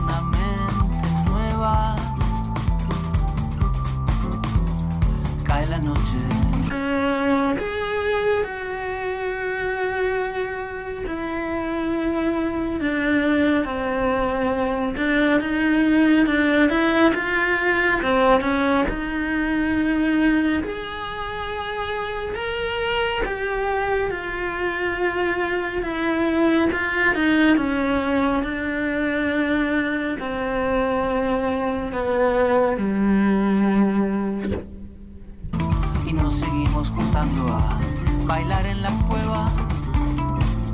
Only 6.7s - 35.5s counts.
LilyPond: \new Staff \with { instrumentName = "cello" } { \time 4/4 \tempo 4 = 69 cis'4 gis'4 fis'2~ | fis'4 e'2 d'4 | c'4. d'8 dis'4 d'8 e'8 | f'4 c'8 cis'8 dis'2 |
gis'2 ais'4 g'4 | f'2 e'4 f'8 dis'8 | cis'4 d'2 c'4~ | c'4 b4 g2 | }